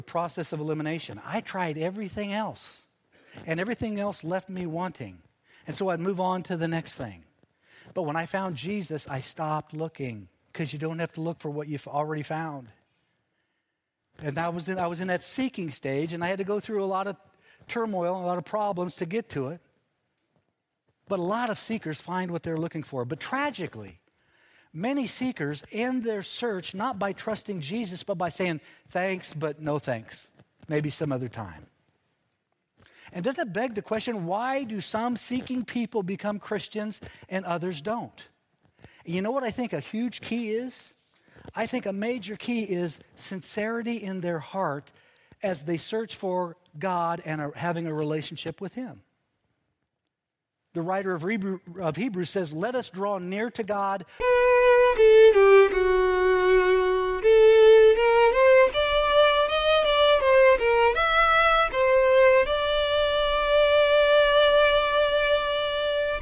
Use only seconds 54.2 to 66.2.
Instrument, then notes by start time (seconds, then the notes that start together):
violin
54.20 B4
54.97 A4
55.33 G4
55.72 F#4
57.22 A4
57.95 A#4
58.32 C5
58.73 D5
59.48 D#5
59.84 D5
60.20 C5
60.59 A#4
60.95 E5
61.71 C5
62.45 D5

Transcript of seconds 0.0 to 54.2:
a process of elimination. I tried everything else, and everything else left me wanting. And so I'd move on to the next thing. But when I found Jesus, I stopped looking because you don't have to look for what you've already found. And I was, in, I was in that seeking stage, and I had to go through a lot of turmoil a lot of problems to get to it. But a lot of seekers find what they're looking for. But tragically, many seekers end their search not by trusting Jesus, but by saying, thanks, but no thanks. Maybe some other time. And doesn't it beg the question why do some seeking people become Christians and others don't? You know what I think a huge key is? I think a major key is sincerity in their heart as they search for God and are having a relationship with Him. The writer of, Hebrew, of Hebrews says, Let us draw near to God